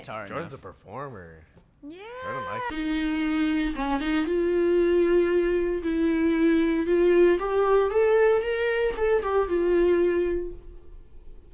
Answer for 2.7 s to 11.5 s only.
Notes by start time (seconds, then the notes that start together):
2.70 D#4
3.75 C#4
4.00 D#4
4.25 F4
5.82 E4
6.86 F4
7.39 G4
7.90 A4
8.42 A#4
8.96 A4
9.22 G4
9.48 F4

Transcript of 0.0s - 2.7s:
guitar. Jordan's a enough. performer. Yeah. Jordan likes